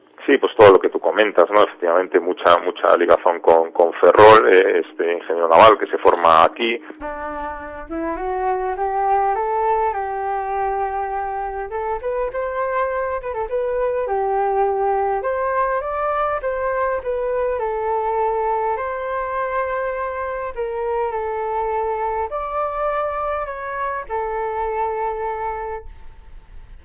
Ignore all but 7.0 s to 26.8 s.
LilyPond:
\new Staff \with { instrumentName = "flute" } { \time 4/4 \tempo 4 = 102 d'4. e'8 fis'4 g'4 | a'4 g'2. | a'8 b'8 c''4. b'16 a'16 b'4 | g'2 c''4 d''4 |
c''4 b'4 a'2 | c''2. ais'4 | a'2 d''2 | cis''4 a'2. | }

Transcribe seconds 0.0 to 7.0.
Sí, pues todo lo que tú comentas, ¿no? Efectivamente, mucha mucha ligación con, con Ferrol, eh, este ingeniero naval que se forma aquí,